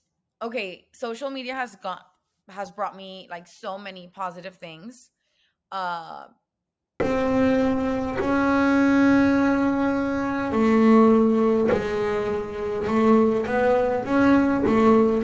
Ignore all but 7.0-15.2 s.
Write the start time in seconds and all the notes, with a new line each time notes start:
7.00 C4
8.19 C#4
10.52 A3
11.71 G#3
12.87 A3
13.46 B3
14.05 C#4
14.67 A3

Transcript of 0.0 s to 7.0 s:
okay, social media has got has brought me like so many positive things, uh,